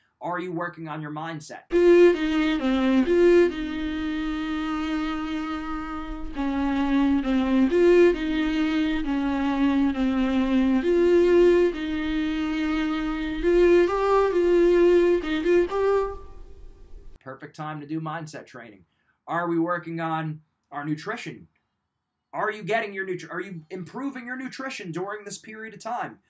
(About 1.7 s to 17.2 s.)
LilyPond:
\new Staff \with { instrumentName = "viola" } { \time 4/4 \tempo 4 = 133 f'4 dis'4 c'4 f'4 | dis'1~ | dis'2~ dis'16 cis'4.~ cis'16~ | cis'16 c'4 f'4 dis'4.~ dis'16~ |
dis'16 cis'2 c'4.~ c'16~ | c'16 f'2 dis'4.~ dis'16~ | dis'2 f'4 g'4 | f'2 dis'8 f'8 g'4 | }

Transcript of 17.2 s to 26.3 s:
Perfect time to do mindset training. Are we working on our nutrition. Are you getting your nutri- Are you improving your nutrition during this period of time